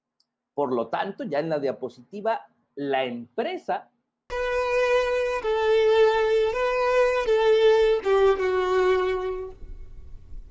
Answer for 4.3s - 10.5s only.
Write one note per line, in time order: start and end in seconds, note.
4.30 5.41 B4
5.42 6.53 A4
6.53 7.26 B4
7.26 8.00 A4
8.03 8.39 G4
8.39 9.50 F#4